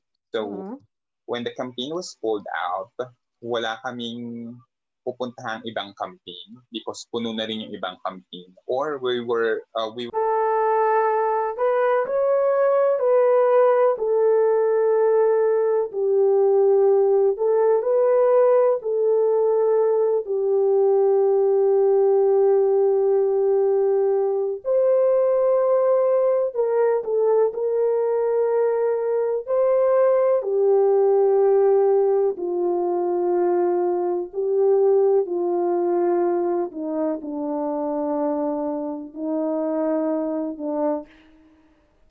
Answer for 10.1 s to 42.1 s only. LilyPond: \new Staff \with { instrumentName = "horn" } { \time 4/4 \tempo 4 = 62 a'4. b'8 cis''4 b'4 | a'2 g'4. a'8 | b'4 a'4. g'4.~ | g'2. c''4~ |
c''4 ais'8 a'8 ais'2 | c''4 g'2 f'4~ | f'4 g'4 f'4. dis'8 | d'2 dis'4. d'8 | }